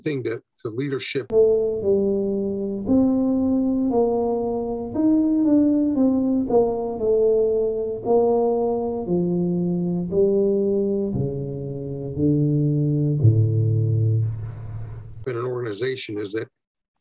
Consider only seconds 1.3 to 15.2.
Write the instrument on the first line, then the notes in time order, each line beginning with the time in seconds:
tuba
1.30 A3
1.82 G3
2.87 C4
3.90 A#3
4.94 D#4
5.44 D4
5.95 C4
6.49 A#3
6.98 A3
8.05 A#3
9.06 F3
10.10 G3
11.14 C#3
12.15 D3
13.21 A2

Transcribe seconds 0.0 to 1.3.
thing to, to leadership